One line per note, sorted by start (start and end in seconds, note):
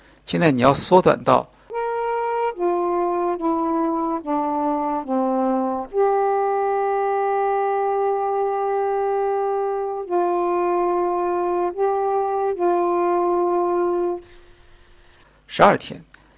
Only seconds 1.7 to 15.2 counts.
1.70 2.53 A#4
2.54 3.36 F4
3.36 4.20 E4
4.22 5.03 D4
5.03 5.86 C4
5.91 10.05 G4
10.05 11.72 F4
11.73 12.54 G4
12.54 14.20 F4